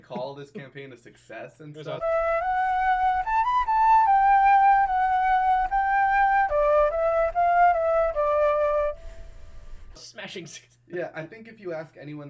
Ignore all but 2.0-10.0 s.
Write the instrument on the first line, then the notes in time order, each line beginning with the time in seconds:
flute
2.00 E5
2.41 F#5
3.25 A5
3.44 B5
3.66 A5
4.06 G5
4.86 F#5
5.70 G5
6.49 D5
6.90 E5
7.34 F5
7.73 E5
8.14 D5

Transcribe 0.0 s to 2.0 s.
call this campaign a success and It was a